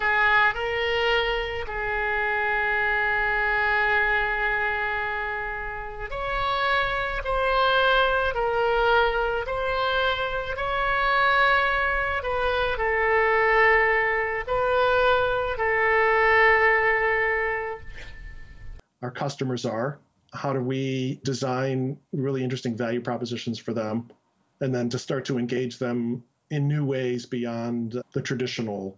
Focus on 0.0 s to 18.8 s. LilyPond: \new Staff \with { instrumentName = "oboe" } { \time 4/4 \tempo 4 = 108 gis'4 ais'2 gis'4~ | gis'1~ | gis'2. cis''4~ | cis''4 c''2 ais'4~ |
ais'4 c''2 cis''4~ | cis''2 b'4 a'4~ | a'2 b'2 | a'1 | }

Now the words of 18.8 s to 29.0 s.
our customers are? How do we design really interesting value propositions for them? And then to start to engage them in new ways beyond the traditional.